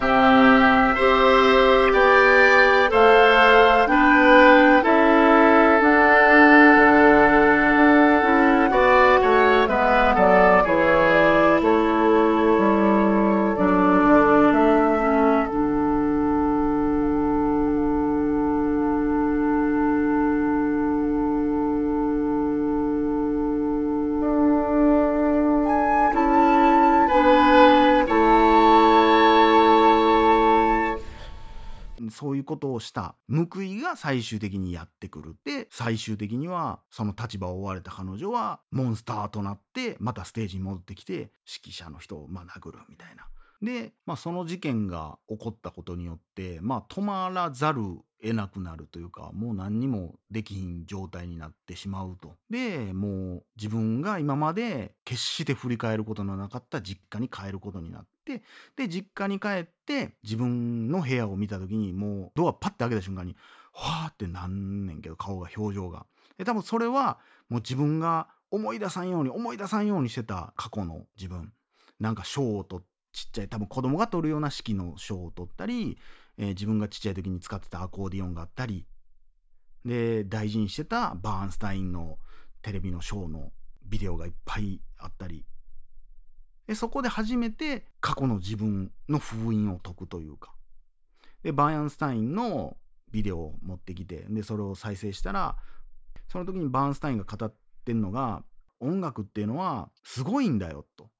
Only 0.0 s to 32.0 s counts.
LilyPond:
<<
  \new Staff \with { instrumentName = "flute" } { \time 4/4 \tempo 4 = 62 e''2 g''4 f''4 | g''4 e''4 fis''2~ | fis''2 e''8 d''8 cis''8 d''8 | cis''2 d''4 e''4 |
fis''1~ | fis''1~ | fis''2~ fis''8 gis''8 a''4 | gis''4 a''2. | }
  \new Staff \with { instrumentName = "oboe" } { \time 4/4 g'4 c''4 d''4 c''4 | b'4 a'2.~ | a'4 d''8 cis''8 b'8 a'8 gis'4 | a'1~ |
a'1~ | a'1~ | a'1 | b'4 cis''2. | }
  \new Staff \with { instrumentName = "clarinet" } { \time 4/4 c'4 g'2 a'4 | d'4 e'4 d'2~ | d'8 e'8 fis'4 b4 e'4~ | e'2 d'4. cis'8 |
d'1~ | d'1~ | d'2. e'4 | d'4 e'2. | }
  \new Staff \with { instrumentName = "bassoon" } { \time 4/4 c4 c'4 b4 a4 | b4 cis'4 d'4 d4 | d'8 cis'8 b8 a8 gis8 fis8 e4 | a4 g4 fis8 d8 a4 |
d1~ | d1~ | d4 d'2 cis'4 | b4 a2. | }
>>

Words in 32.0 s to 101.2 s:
そういうことをした報いが最終的にやってくる。で、最終的にはその立場を追われた彼女はモンスターとなってまたステージに戻ってきて指揮者の人をまあ殴るみたいな。で、まあ、その事件が起こったことによって、まあ、止まらざる得なくなるというか、もう何にもできひん状態になってしまうと。で、もう自分が今まで決して振り返ることのなかった実家に帰ることになって、で、実家に帰って自分の部屋を見た時に、もうドアパッて開けた瞬間に、わーってなんねんけど、顔が、表情が。で、多分それはもう自分が思い出さんように、思い出さんようにしてた過去の自分。なんか賞を取っ、ちっちゃい多分子供が取るような式の賞を取ったり、えー自分がちっちゃい時に使ってたアコーディオンがあったり。で大事にしてたバーンスタインのテレビのショーのビデオがいっぱいあったり。でそこで初めて過去の自分の封印を解くというか。でバーンスタインのビデオを持ってきてでそれを再生したらその時にバーンスタインが語ってんのが音楽っていうのはすごいんだよと。